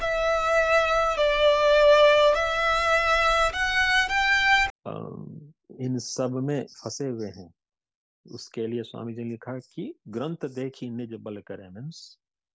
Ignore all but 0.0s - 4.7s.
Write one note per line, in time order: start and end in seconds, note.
0.00 1.17 E5
1.17 2.34 D5
2.34 3.52 E5
3.52 4.08 F#5
4.08 4.67 G5